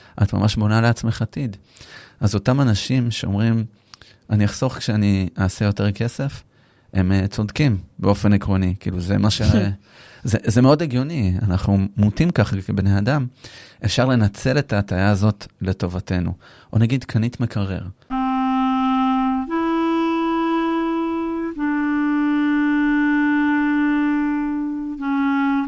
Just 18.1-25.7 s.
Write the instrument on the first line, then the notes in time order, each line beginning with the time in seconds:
clarinet
18.10 C4
19.47 E4
21.55 D4
24.98 C#4